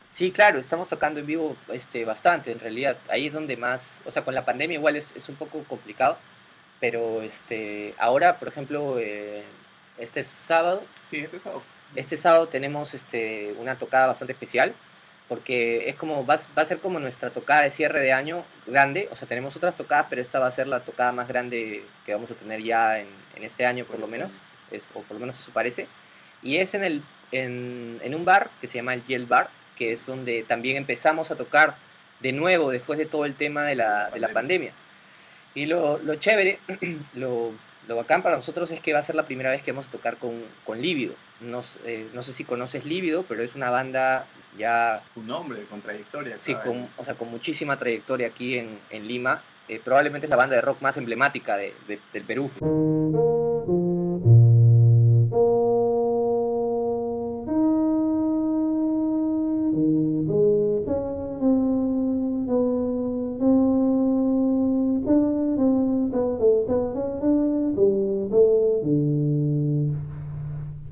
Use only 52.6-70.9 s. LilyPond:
\new Staff \with { instrumentName = "tuba" } { \time 4/4 \tempo 4 = 111 dis4 ais4 f4 ais,4~ | ais,4 ais2.~ | ais4 dis'2.~ | dis'4~ dis'16 dis4 gis4 cis'8.~ |
cis'16 c'2 b4.~ b16 | c'2. d'4 | c'4 b8 a8 b8 cis'8 d'4 | g4 a4 d2 | }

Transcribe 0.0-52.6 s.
Sí, claro, estamos tocando en vivo este, bastante, en realidad. Ahí es donde más, o sea, con la pandemia igual es, es un poco complicado, pero este, ahora, por ejemplo, eh, este sábado, Sí, este es algo. este sábado tenemos este, una tocada bastante especial, porque es como, va, va a ser como nuestra tocada de cierre de año grande, o sea, tenemos otras tocadas, pero esta va a ser la tocada más grande que vamos a tener ya en, en este año, por lo menos, es, o por lo menos eso parece, y es en, el, en, en un bar que se llama el Yell Bar, que es donde también empezamos a tocar de nuevo después de todo el tema de la, de la pandemia. Y lo, lo chévere, lo, lo bacán para nosotros es que va a ser la primera vez que vamos a tocar con, con Lívido. No, eh, no sé si conoces Lívido, pero es una banda ya, Un nombre con trayectoria. sí, con, o sea, con muchísima trayectoria aquí en, en Lima. Eh, probablemente es la banda de rock más emblemática de- de- del Perú.